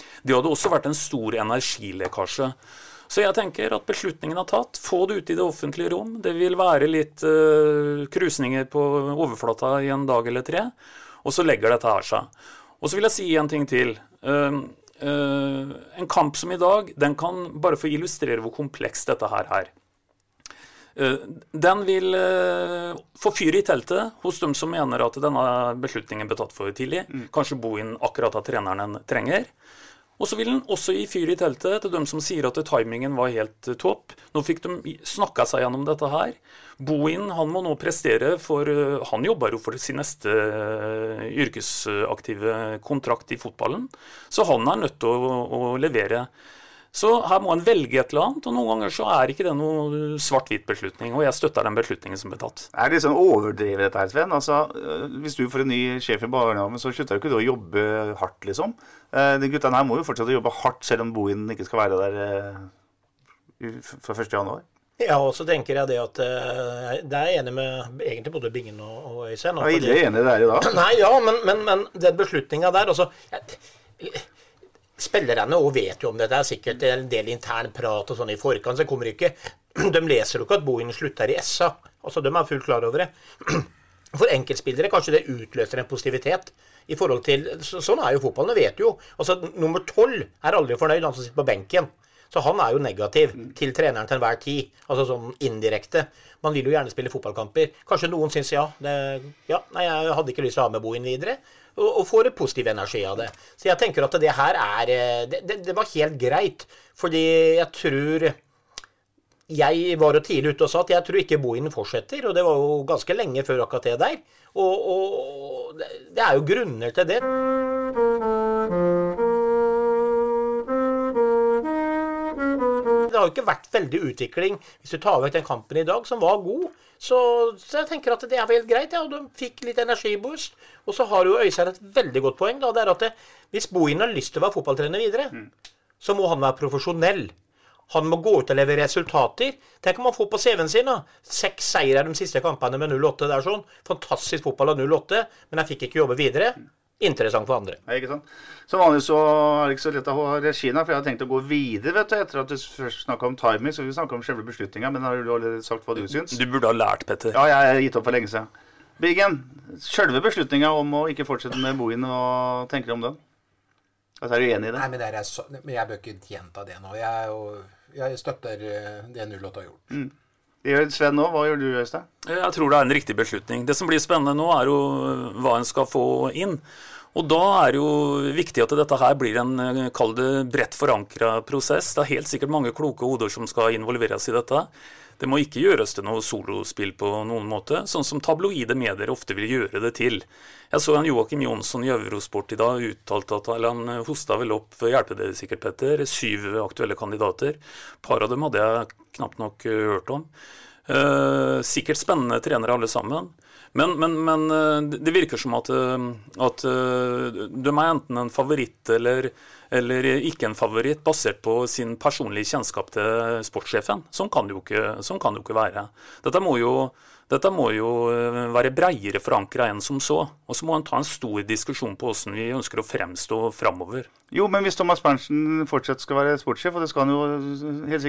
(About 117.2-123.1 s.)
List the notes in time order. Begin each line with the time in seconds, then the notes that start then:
117.20 C4
117.94 A#3
118.19 A3
118.68 F3
119.16 A#3
120.66 C4
121.13 A#3
121.62 D#4
122.36 C#4
122.57 B3
122.83 A#3